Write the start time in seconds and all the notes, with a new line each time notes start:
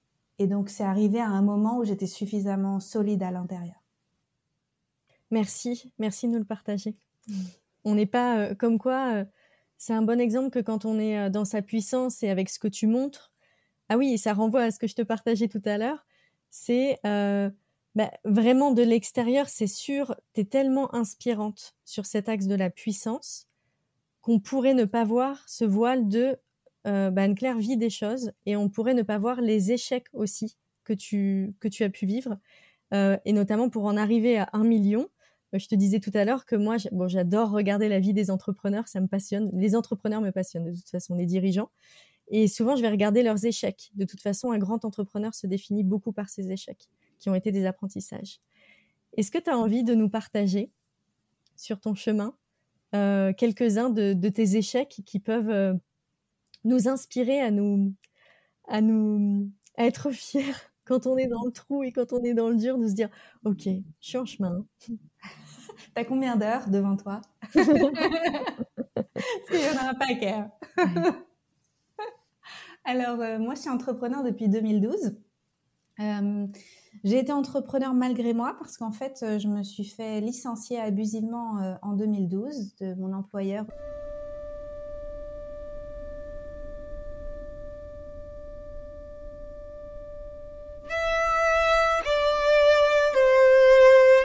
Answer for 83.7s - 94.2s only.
83.70 D5
90.89 E5
92.04 D5
93.13 C5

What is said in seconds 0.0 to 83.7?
Et donc, c'est arrivé à un moment où j'étais suffisamment solide à l'intérieur. Merci. Merci de nous le partager. On n'est pas euh, comme quoi, euh, c'est un bon exemple que quand on est dans sa puissance et avec ce que tu montres, ah oui, ça renvoie à ce que je te partageais tout à l'heure, c'est bah, vraiment de l'extérieur, c'est sûr, tu es tellement inspirante sur cet axe de la puissance qu'on pourrait ne pas voir ce voile de euh, bah, vit des choses et on pourrait ne pas voir les échecs aussi que tu que tu as pu vivre euh, et notamment pour en arriver à un million. Euh, je te disais tout à l'heure que moi, bon, j'adore regarder la vie des entrepreneurs, ça me passionne. Les entrepreneurs me passionnent de toute façon, les dirigeants. Et souvent, je vais regarder leurs échecs. De toute façon, un grand entrepreneur se définit beaucoup par ses échecs qui ont été des apprentissages. Est-ce que tu as envie de nous partager sur ton chemin euh, quelques-uns de, tes échecs qui peuvent euh, nous inspirer à nous à nous à être fiers? Quand on est dans le trou et quand on est dans le dur de se dire ok je suis en chemin t'as combien d'heures devant toi? Parce qu'il y en a un paquet alors euh, moi je suis entrepreneur depuis 2012 euh, j'ai été entrepreneur malgré moi parce qu'en fait, euh, je me suis fait licencier abusivement euh, en 2012 de mon employeur.